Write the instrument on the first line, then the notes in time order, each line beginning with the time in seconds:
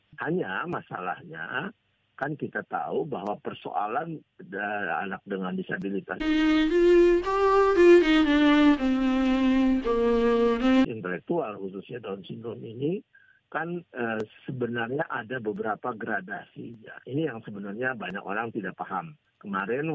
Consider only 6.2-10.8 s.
viola
6.20 D#4
6.70 F4
7.24 G4
7.76 F4
8.01 D#4
8.25 D4
8.78 C4
9.85 A#3
10.60 C4